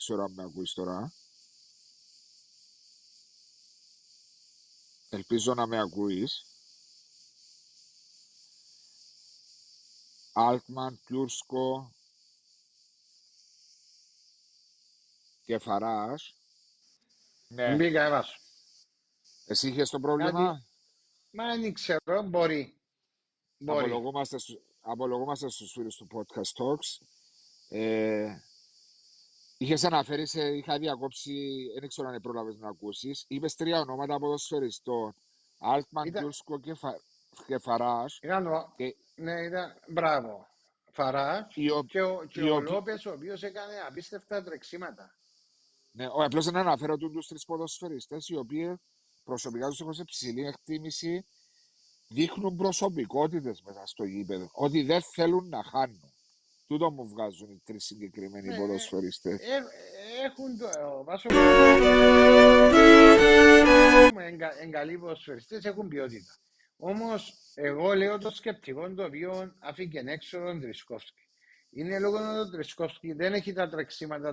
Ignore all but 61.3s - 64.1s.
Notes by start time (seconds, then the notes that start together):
61.30 A#3 D4 F#4 C#5
61.56 C#4
61.78 B3 D5
62.71 C#4 E4 A4 E5
63.17 D4 F#5
63.63 B3 B4 G#5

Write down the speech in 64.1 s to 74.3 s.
μου εγκαλεί ποδοσφαιριστές, έχουν ποιότητα. Όμως, εγώ λέω το σκεπτικό το οποίο αφήκε έξω τον Τρισκόφσκι. Είναι λόγω ότι ο Τρισκόφσκι δεν έχει τα τρεξίματα